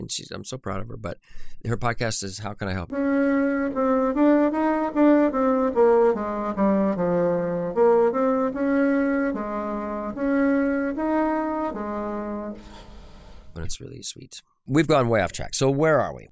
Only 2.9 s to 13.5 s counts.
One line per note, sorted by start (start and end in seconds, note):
2.90 3.70 C#4
3.74 4.14 C4
4.14 4.51 D4
4.51 4.91 D#4
4.94 5.31 D4
5.31 5.71 C4
5.74 6.14 A#3
6.14 6.54 G#3
6.55 6.95 G3
6.95 7.74 F3
7.74 8.11 A#3
8.11 8.51 C4
8.53 9.33 C#4
9.33 10.13 G#3
10.14 10.94 C#4
10.95 11.73 D#4
11.73 12.53 G#3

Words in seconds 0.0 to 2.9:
And she's, I'm so proud of her. But her podcast is How Can I Help?